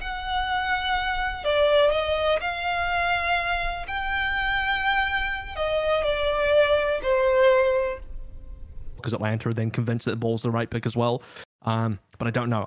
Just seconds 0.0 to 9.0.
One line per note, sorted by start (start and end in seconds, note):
0.00 1.44 F#5
1.44 1.91 D5
1.91 2.39 D#5
2.40 3.86 F5
3.87 5.55 G5
5.55 6.04 D#5
6.04 7.00 D5
7.02 7.99 C5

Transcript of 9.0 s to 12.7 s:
because Atlanta are then convinced that the ball's the right pick as well. Um, but I don't know.